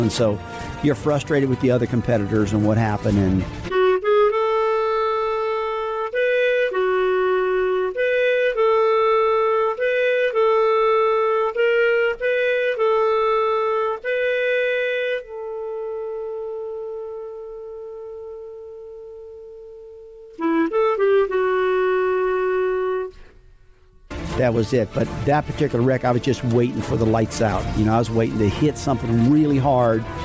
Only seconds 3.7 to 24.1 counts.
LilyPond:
\new Staff \with { instrumentName = "clarinet" } { \time 4/4 \tempo 4 = 99 fis'8 gis'8 a'2. | b'4 fis'2 b'4 | a'2 b'4 a'4~ | a'4 ais'4 b'4 a'4~ |
a'4 b'2 a'4~ | a'1~ | a'2.~ a'8 e'8 | a'8 g'8 fis'2. | }